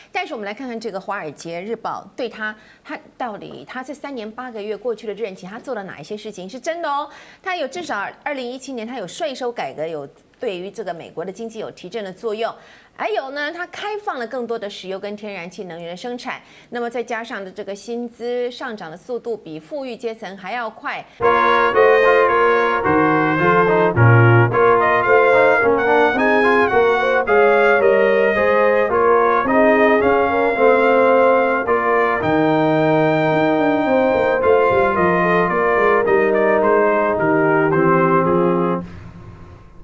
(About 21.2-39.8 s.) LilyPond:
<<
  \new Staff \with { instrumentName = "trumpet" } { \time 4/4 \tempo 4 = 109 cis''4 dis''4 cis''4 c''4~ | c''4 ais'4 cis''8 dis''8 f''4~ | f''16 fis''8. gis''4 fis''4 f''4 | dis''2 cis''4 dis''4 |
f''2. d''4 | g''1 | f''4 dis''4 d''4 dis''8 d''8 | c''4 ais'4 c''4 gis'4 | }
  \new Staff \with { instrumentName = "horn" } { \time 4/4 ais'4 c''4 ais'2 | a'4 f'4 ais'4 c''4 | ais'4 gis'4 ais'8 c''8 cis''4~ | cis''4 c''4 ais'4 gis'4~ |
gis'8 ais'8 c''2 ais'4~ | ais'2. c''4~ | c''4 ais'8 a'8 ais'2~ | ais'8 gis'8 g'2 f'4 | }
  \new Staff \with { instrumentName = "trombone" } { \time 4/4 f'4 fis'8 f'4. fis'4 | f'8 dis'8 cis'4 f'4. dis'8 | cis'8 d'8 dis'8 f'8 fis'4 gis'4 | ais'4 gis'4 f'4 dis'4 |
cis'4 c'2 f'4 | dis'1 | f'2. dis'4~ | dis'2 c'2 | }
  \new Staff \with { instrumentName = "tuba" } { \time 4/4 ais4 a4 ais4 dis4 | f4 ais,4 ais4 a4 | ais4 c'4 ais4 gis4 | g4 gis4 ais4 c'4 |
cis'4 a2 ais4 | dis2 dis'8 d'8 c'8 ais8 | a8 g8 f4 ais8 gis8 g4 | gis4 dis4 e4 f4 | }
>>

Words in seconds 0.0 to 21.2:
但是我们来看看这个《华尔街日报》对他，他到底他这三年八个月过去的任期，他做了哪一些事情是真的哦？他有至少二零一七年他有税收改革，有对于这个美国的经济有提振的作用。还有呢，它开放了更多的石油跟天然气能源的生产，那么再加上的这个薪资上涨的速度比富裕阶层还要快，